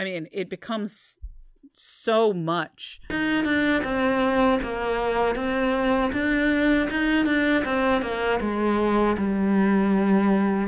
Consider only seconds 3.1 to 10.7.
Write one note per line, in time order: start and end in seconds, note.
3.10 3.44 D#4
3.44 3.82 D4
3.84 4.59 C4
4.62 5.35 A#3
5.35 6.11 C4
6.12 6.88 D4
6.90 7.25 D#4
7.25 7.63 D4
7.64 8.02 C4
8.02 8.40 A#3
8.40 9.16 G#3
9.17 10.68 G3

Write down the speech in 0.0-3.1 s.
mean, it becomes so much.